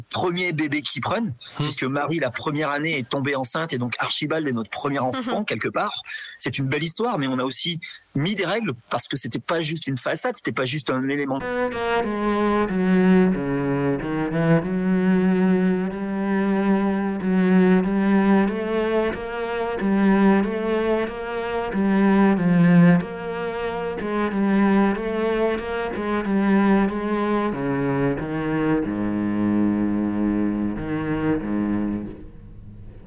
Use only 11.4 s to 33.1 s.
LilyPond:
\new Staff \with { instrumentName = "cello" } { \time 4/4 \tempo 4 = 93 b8 ais8 gis4 fis4 cis4 | dis8 e8 fis2 g4~ | g4 fis4 g4 a4 | ais4 g4 a4 ais4 |
g4 f4 ais4. gis8 | g4 a4 ais8 gis8 g4 | gis4 cis4 dis4 gis,4~ | gis,2 dis4 gis,4 | }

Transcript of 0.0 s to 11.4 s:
premier bébé qui prenne, puisque Marie, la première année, est tombée enceinte et donc Archibald est notre premier enfant, quelque part. C'est une belle histoire, mais on a aussi mis des règles parce que c'était pas juste une façade, c'était pas juste un élément